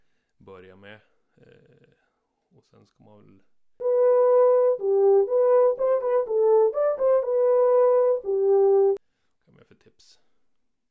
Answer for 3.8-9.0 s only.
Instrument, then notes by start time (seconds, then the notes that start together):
horn
3.80 B4
4.79 G4
5.27 B4
5.78 C5
6.01 B4
6.27 A4
6.73 D5
6.98 C5
7.22 B4
8.24 G4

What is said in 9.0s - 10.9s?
vad kan man för tips?